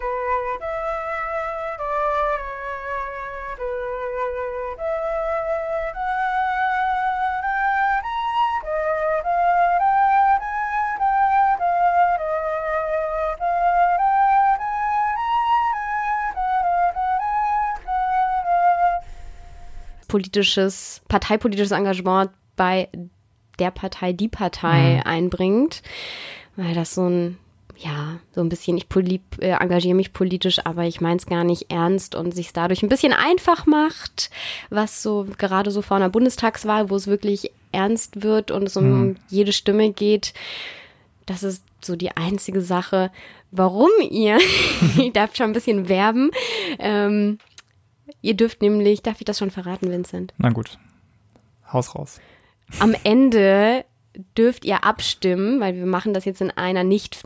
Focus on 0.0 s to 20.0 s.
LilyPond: \new Staff \with { instrumentName = "flute" } { \time 4/4 \tempo 4 = 101 b'4 e''2 d''4 | cis''2 b'2 | e''2 fis''2~ | fis''8 g''4 ais''4 dis''4 f''8~ |
f''8 g''4 gis''4 g''4 f''8~ | f''8 dis''2 f''4 g''8~ | g''8 gis''4 ais''4 gis''4 fis''8 | f''8 fis''8 gis''4 fis''4 f''4 | }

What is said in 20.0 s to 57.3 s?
politisches, parteipolitisches Engagement bei der Partei, die Partei mhm. einbringt, weil das so ein ja, so ein bisschen, ich äh, engagiere mich politisch, aber ich meine es gar nicht ernst und sich dadurch ein bisschen einfach macht, was so gerade so vor einer Bundestagswahl, wo es wirklich ernst wird und es um mhm. jede Stimme geht, das ist so die einzige Sache, warum ihr, ich darf schon ein bisschen werben, ähm, ihr dürft nämlich, darf ich das schon verraten, Vincent? Na gut, Haus raus. Am Ende dürft ihr abstimmen, weil wir machen das jetzt in einer nicht